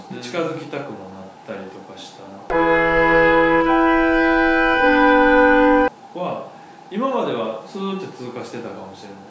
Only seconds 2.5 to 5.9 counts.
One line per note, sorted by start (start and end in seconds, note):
2.50 3.64 E3
2.50 4.79 E4
2.50 3.63 G#4
2.50 3.63 B4
3.64 4.78 E4
3.64 5.88 B4
3.64 5.88 G5
4.80 5.88 B3
4.80 5.88 D4